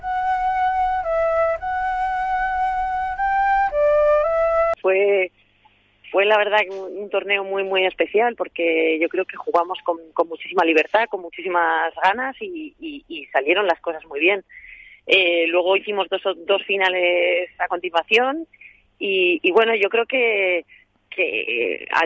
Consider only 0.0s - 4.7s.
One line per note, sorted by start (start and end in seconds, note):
0.00 1.03 F#5
1.03 1.56 E5
1.59 3.16 F#5
3.16 3.70 G5
3.71 4.23 D5
4.23 4.74 E5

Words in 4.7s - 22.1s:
fue fue la verdad un, torneo muy muy especial porque yo creo que jugamos con, con muchísima libertad, con muchísimas ganas y, y, y salieron las cosas muy bien. Eh, luego hicimos dos, dos finales a continuación y, y bueno, yo creo que, que a